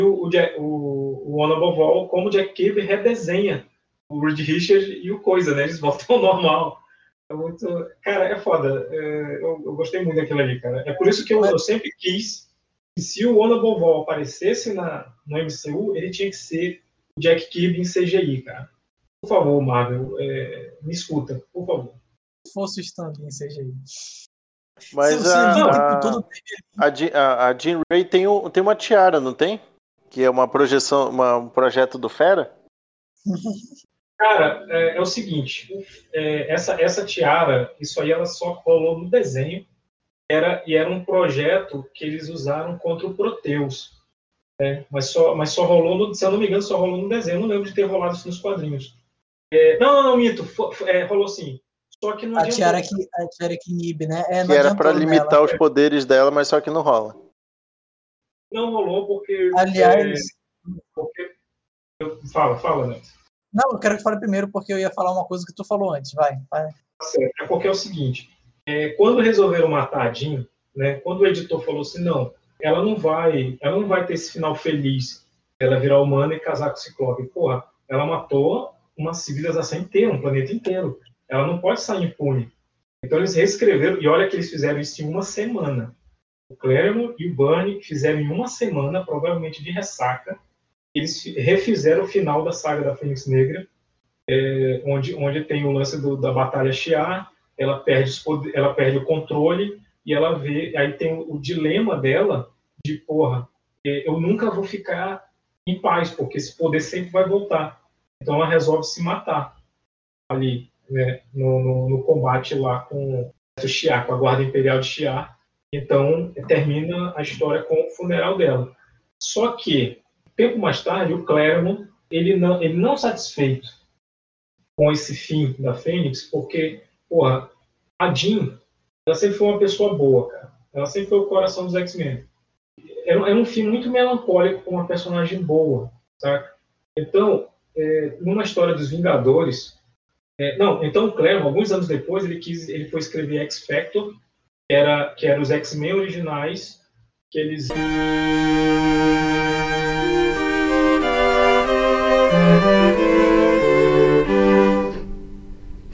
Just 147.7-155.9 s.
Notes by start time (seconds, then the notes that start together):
147.70 D#3 D#4 G5
147.76 A#4
150.01 F4
150.35 D#4 G4
150.67 C5
151.01 B3 D5 F5
151.64 C4 C5 D#5
152.29 F3 G#4 D5
152.62 G3 G4 B4
152.80 F4
152.93 A3 E4 C5
153.59 D3 F#4 A4
154.23 G3 D4 G4 B4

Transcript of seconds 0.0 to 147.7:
o, o, o, o Ona Bovol, como Jack Kirby, redesenha o Reed Richards e o Coisa, né? Eles voltam ao normal. É muito... Cara, é foda. É, eu, eu gostei muito daquilo ali, cara. É por isso que eu, eu sempre quis que se o Ona Bovol aparecesse na, no MCU, ele tinha que ser o Jack Kirby em CGI, cara. Por favor, Marvel, é, me escuta, por favor. Se fosse o Stan em CGI. Mas você a, a, Jean- a, a Jean Ray tem, um- tem uma tiara, não tem? Que é uma projeção, uma- um projeto do Fera? Cara, é, é o seguinte, é, essa, essa tiara, isso aí ela só rolou no desenho, era, e era um projeto que eles usaram contra o Proteus. né? Mas, só, mas só rolou, no, se eu não me engano, só rolou no desenho, eu não lembro de ter rolado isso nos quadrinhos. É, não, não, não, mito, é, rolou sim. Só que não A tiara que, a tiara que inibe, né? É, Que era adiantou pra limitar nela. os poderes dela, mas só que não rola. Não rolou porque. Aliás, é, porque eu- fala, fala, né? não, eu quero que fale primeiro porque eu ia falar uma coisa que tu falou antes. Vai, vai. Tá certo. É porque é o seguinte, é, quando resolveram matar a Jean, né, quando o editor falou assim, não, ela não vai, ela não vai ter esse final feliz, ela virar humana e casar com o Ciclope. Porra, ela matou uma civilização inteira, um planeta inteiro. Ela não pode sair impune. Então eles reescreveram, e olha que eles fizeram isso em uma semana. O Claremont e o Byrne fizeram em uma semana, provavelmente de ressaca, eles fi- refizeram o final da saga da Fênix Negra, é, onde, onde tem o lance do- da Batalha Shi'ar, ela perde, ela perde o controle e ela vê, aí tem o, o dilema dela de, porra, é, eu nunca vou ficar em paz, porque esse poder sempre vai voltar. Então ela resolve se matar ali, né, no, no, no combate lá com o Shi'ar, com a Guarda Imperial de Shi'ar. Então termina a história com o funeral dela. Só que, tempo mais tarde, o Claremont, ele não, ele não satisfeito com esse fim da Fênix, porque, porra, a Jean, ela sempre foi uma pessoa boa, cara. Ela sempre foi o coração dos X-Men. Era, era, um filme muito melancólico com uma personagem boa, saca? Então, é, numa história dos Vingadores, é, não, então o Claremont, alguns anos depois, ele quis, ele foi escrever X Factor, que era, que era os X-Men originais, que eles